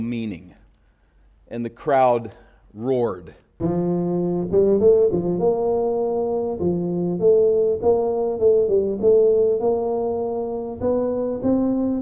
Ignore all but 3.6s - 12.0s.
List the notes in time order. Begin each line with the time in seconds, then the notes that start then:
3.60 F3
4.51 G3
4.80 A3
5.12 F3
5.39 A#3
6.59 F3
7.19 A3
7.81 A#3
8.39 A3
8.68 G3
9.01 A3
9.60 A#3
10.80 B3
11.42 C4